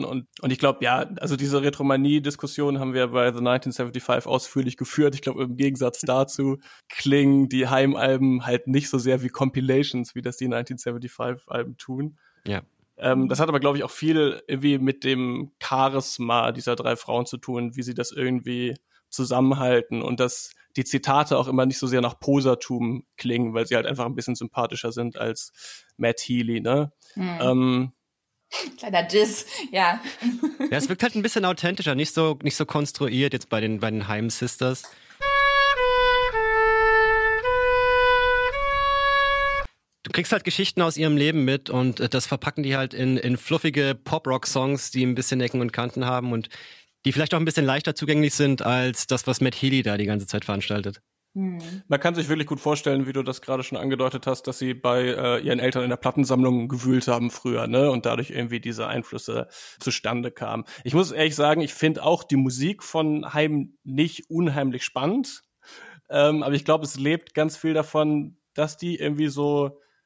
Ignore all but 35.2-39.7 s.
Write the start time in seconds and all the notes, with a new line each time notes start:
35.21 C#5
35.76 B4
36.33 A4
37.43 B4
38.51 C#5